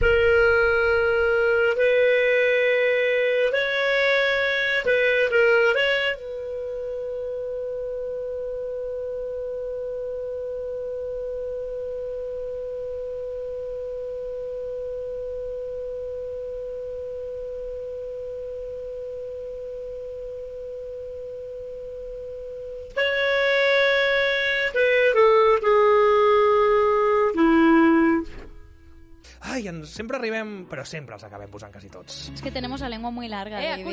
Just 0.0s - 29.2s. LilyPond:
\new Staff \with { instrumentName = "clarinet" } { \time 4/4 \tempo 4 = 68 ais'2 b'2 | cis''4. b'8 ais'8 cis''8 b'4~ | b'1~ | b'1~ |
b'1~ | b'1~ | b'2 cis''2 | b'8 a'8 gis'2 e'4 | }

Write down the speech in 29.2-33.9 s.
ai, ens, sempre arribem, però sempre els acabem posant quasi tots. Es que tenemos la lengua muy larga, Eh, ha David.